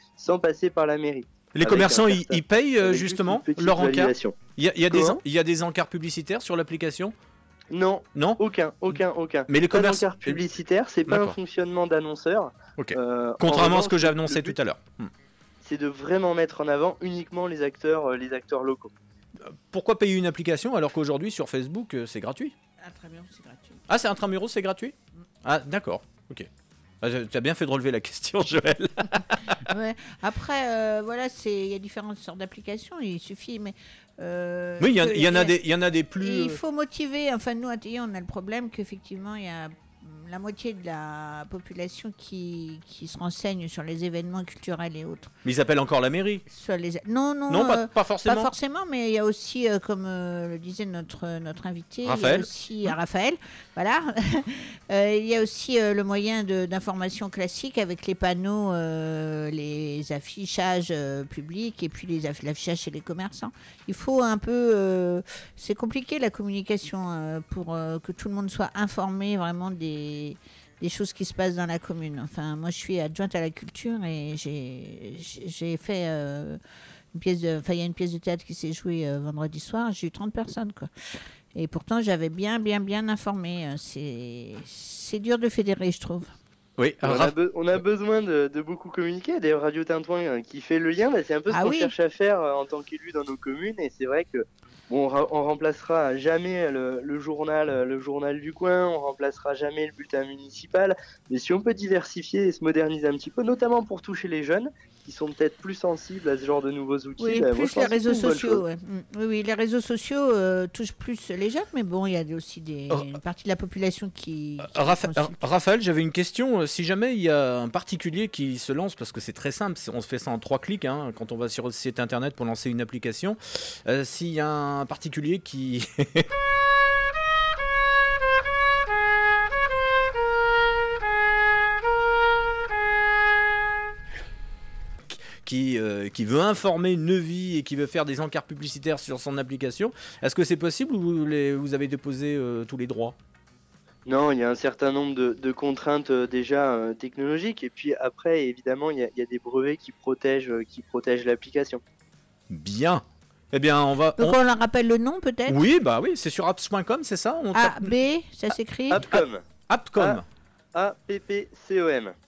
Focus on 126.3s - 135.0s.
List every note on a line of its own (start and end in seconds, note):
126.30 127.13 C#5
127.13 127.56 D#5
127.57 128.20 C#5
128.20 128.41 C5
128.44 128.86 C#5
128.86 129.50 G#4
129.50 129.68 C#5
129.68 130.11 C5
130.14 130.99 A#4
131.01 131.82 G#4
131.82 132.67 A#4
132.69 133.97 G#4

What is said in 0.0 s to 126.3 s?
sans passer par la mairie. Les commerçants, ils, payent euh, justement leur encart. Il y a, il y a des, Comment en- il y a des encarts publicitaires sur l'application? Non, Non? Aucun, aucun, aucun. Mais les Pas commerçants. d'encart publicitaire, c'est pas un fonctionnement d'annonceur. Ok. Euh, en Contrairement à ce que j'ai annoncé tout à l'heure. Hmm. C'est de vraiment mettre en avant uniquement les acteurs, euh, les acteurs locaux. Pourquoi payer une application alors qu'aujourd'hui sur Facebook euh, c'est gratuit? Intramuros, c'est gratuit. Ah, c'est Intramuros, c'est gratuit? Ah, d'accord. Ok. Ah, Tu as bien fait de relever la question, Joël. Ouais. Après, euh, voilà, c'est il y a différentes sortes d'applications. Il suffit, mais euh, Oui, il y, en- a des, il y en a des plus. Il euh, faut motiver. Enfin, nous, à on a le problème qu'effectivement, il y a la moitié de la population qui, qui se renseigne sur les événements culturels et autres. Mais ils appellent encore la mairie. Sur les... Non, non, Non, pas, euh, pas forcément. pas forcément, mais il y a aussi, euh, comme euh, le disait notre, notre invité, il y a Raphaël. aussi Raphaël, voilà. Il y a aussi le moyen d'information classique avec les panneaux, les affichages publics et puis les aff- l'affichage chez les commerçants. Il faut un peu, c'est compliqué la communication pour que tout le monde soit informé vraiment des des choses qui se passent dans la commune. Enfin, moi, je suis adjointe à la culture et j'ai fait euh, une pièce de, enfin, il y a une pièce de théâtre qui s'est jouée euh, vendredi soir. J'ai eu 30 personnes, quoi. Et pourtant, j'avais bien, bien, bien informé. Euh, C'est c'est dur de fédérer, je trouve. Oui, On a, be- on a besoin de, de beaucoup communiquer. D'ailleurs, Radio Tintouin qui fait le lien, bah, c'est un peu ce Ah qu'on oui. cherche à faire euh, en tant qu'élu dans nos communes. Et c'est vrai que bon, on, ra- on remplacera jamais le, le journal, euh, le journal du coin. On remplacera jamais le bulletin municipal. Mais si on peut diversifier et se moderniser un petit peu, notamment pour toucher les jeunes qui sont peut-être plus sensibles à ce genre de nouveaux outils. Oui, bah, plus les réseaux sociaux. ouais. Mm. Oui, oui, les réseaux sociaux euh, touchent plus les jeunes, mais bon, il y a aussi des, Oh. une partie de la population qui. qui Rapha-. Raphaël, j'avais une question. Euh, Si jamais il y a un particulier qui se lance, parce que c'est très simple, on se fait ça en trois clics hein, quand on va sur le site internet pour lancer une application. euh, S'il y a un particulier qui